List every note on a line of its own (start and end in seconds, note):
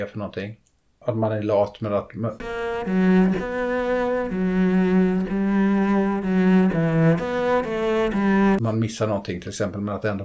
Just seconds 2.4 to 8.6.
2.40 2.85 A#3
2.85 3.33 F#3
3.39 4.30 B3
4.30 5.25 F#3
5.29 6.22 G3
6.22 6.70 F#3
6.73 7.18 E3
7.18 7.64 B3
7.64 8.11 A3
8.13 8.59 G3